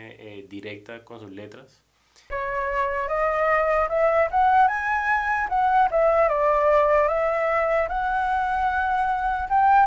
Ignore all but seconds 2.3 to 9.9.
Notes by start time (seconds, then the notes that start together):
2.30 C#5
3.08 D#5
3.89 E5
4.30 F#5
4.67 G#5
5.49 F#5
5.91 E5
6.28 D5
7.08 E5
7.88 F#5
9.49 G5